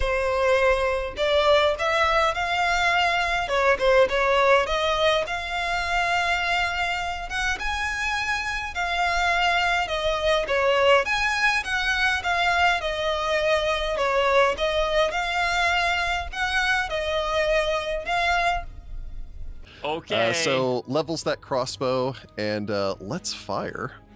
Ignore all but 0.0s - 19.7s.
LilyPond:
\new Staff \with { instrumentName = "violin" } { \time 4/4 \tempo 4 = 103 c''2 d''4 e''4 | f''2 cis''8 c''8 cis''4 | dis''4 f''2.~ | f''8 fis''8 gis''2 f''4~ |
f''4 dis''4 cis''4 gis''4 | fis''4 f''4 dis''2 | cis''4 dis''4 f''2 | fis''4 dis''2 f''4 | }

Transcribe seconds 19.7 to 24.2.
Okay. Uh, so levels that crossbow and uh, let's fire.